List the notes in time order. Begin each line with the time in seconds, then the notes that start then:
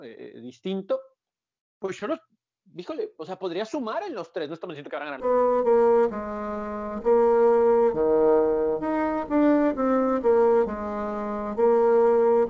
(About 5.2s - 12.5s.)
5.20 B3
5.63 A#3
6.10 G#3
7.03 A#3
7.93 D#3
8.80 D#4
9.29 D4
9.75 C4
10.22 A#3
10.65 G#3
11.56 A#3